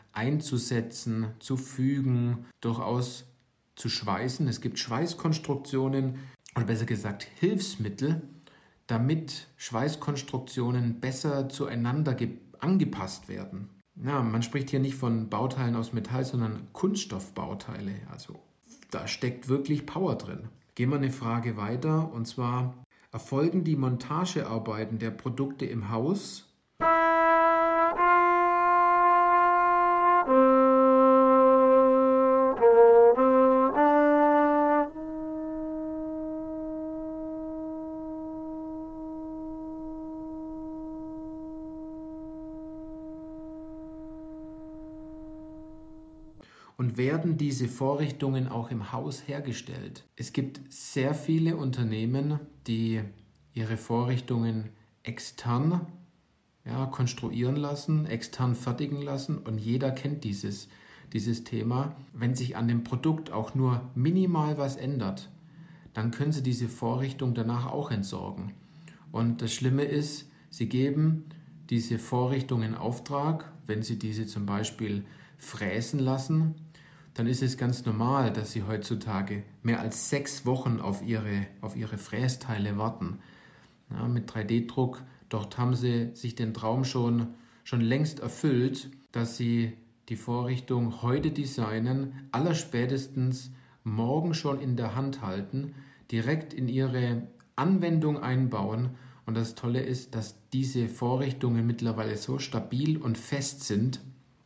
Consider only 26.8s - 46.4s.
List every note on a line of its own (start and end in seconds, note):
26.80 27.95 E4
27.96 30.26 F4
30.26 32.56 C4
32.57 33.14 A#3
33.14 33.72 C4
33.75 34.88 D4
34.88 46.41 D#4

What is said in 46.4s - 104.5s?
und werden diese Vorrichtungen auch im Haus hergestellt. Es gibt sehr viele Unternehmen, die ihre Vorrichtungen extern ja, konstruieren lassen, extern fertigen lassen und jeder kennt dieses, dieses Thema. Wenn sich an dem Produkt auch nur minimal was ändert, dann können Sie diese Vorrichtung danach auch entsorgen. Und das Schlimme ist, Sie geben diese Vorrichtung in Auftrag, wenn Sie diese zum Beispiel fräsen lassen, dann ist es ganz normal, dass Sie heutzutage mehr als sechs Wochen auf Ihre, auf ihre Frästeile warten. Ja, mit 3D-Druck, dort haben Sie sich den Traum schon, schon längst erfüllt, dass Sie die Vorrichtung heute designen, allerspätestens morgen schon in der Hand halten, direkt in Ihre Anwendung einbauen und das Tolle ist, dass diese Vorrichtungen mittlerweile so stabil und fest sind,